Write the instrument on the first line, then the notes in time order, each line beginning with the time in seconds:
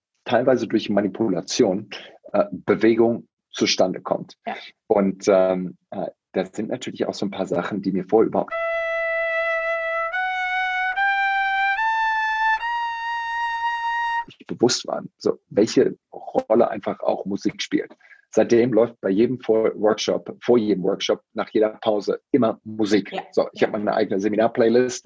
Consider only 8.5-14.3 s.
trumpet
8.50 E5
10.12 F#5
10.95 G5
11.77 A5
12.59 A#5